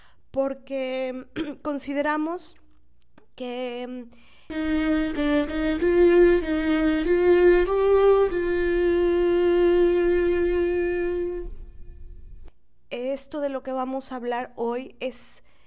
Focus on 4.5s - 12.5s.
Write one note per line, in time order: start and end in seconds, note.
4.50 5.13 D#4
5.16 5.47 D4
5.48 5.79 D#4
5.79 6.41 F4
6.41 7.05 D#4
7.05 7.66 F4
7.66 8.29 G4
8.29 11.45 F4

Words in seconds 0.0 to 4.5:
porque consideramos que